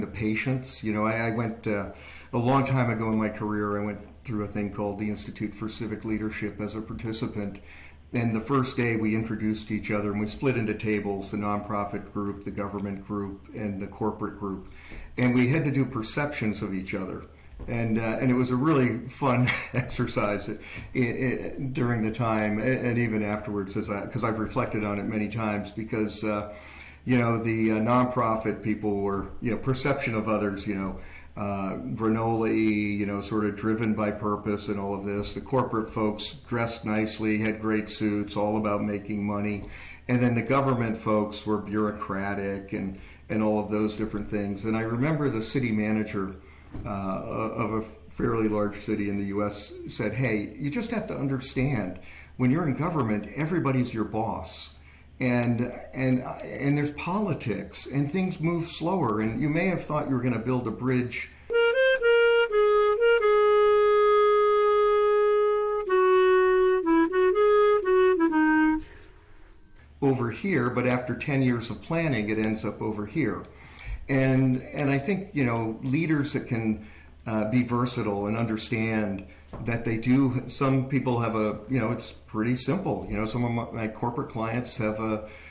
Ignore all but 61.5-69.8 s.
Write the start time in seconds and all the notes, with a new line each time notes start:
61.50 A#4
61.73 C5
62.00 A#4
62.49 G#4
62.97 A#4
63.20 G#4
65.86 F#4
66.82 E4
67.10 F#4
67.32 G#4
67.82 F#4
68.16 E4
68.29 D#4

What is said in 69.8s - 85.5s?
over here but after 10 years of planning it ends up over here. And and i think you know leaders that can uh, be versatile and understand that they do some people have a you know it's pretty simple. You know some of my, my corporate clients have a